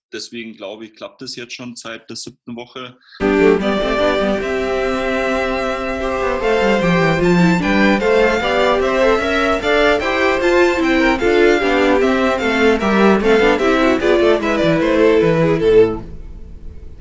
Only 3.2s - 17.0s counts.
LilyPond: <<
  \new Staff \with { instrumentName = "violin" } { \time 4/4 \tempo 4 = 150 g'4 d''2 e''4~ | e''1 | f''4 g''4 a''4 g''4 | f''2 e''2 |
f''4 g''4 a''4 g''4 | f''2 e''4 f''4 | e''4 f''4 e''4 d''4 | e''8 d''8 c''4 b'4 a'4 | }
  \new Staff \with { instrumentName = "violin" } { \time 4/4 d'4 g'2.~ | g'2. c''4~ | c''2. b'4 | c''4 d''4 c''4 e''4 |
d''4 c''2~ c''8 ais'8 | a'4 g'2 a'4 | ais'4 a'4 g'8 fis'8 gis'8 a'8 | b'4. a'4 gis'8 a'4 | }
  \new Staff \with { instrumentName = "viola" } { \time 4/4 b8 a8 b8 c'8 d'8 b8 c'4~ | c'2. g'4 | a'4 g'4 f'8 e'8 d'4 | a'4 g'4. a'8 ais'4 |
a'4 g'4 f'4 e'4 | f'4 d'4 c'2 | g'4 c'8 d'8 e'4 f'4 | e'1 | }
  \new Staff \with { instrumentName = "cello" } { \time 4/4 g8 fis8 g8 a8 b8 g8 c'4~ | c'2.~ c'8 b8 | a8 g8 f8 e8 f4 g4 | a4 b4 c'4 cis'4 |
d'4 e'4 f'4 c'4 | d'4 b4 c'4 a4 | g4 a8 b8 c'4 b8 a8 | gis8 e8 a4 e4 a,4 | }
>>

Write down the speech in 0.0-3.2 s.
deswegen glaube ich, klappt es jetzt schon seit der siebten Woche,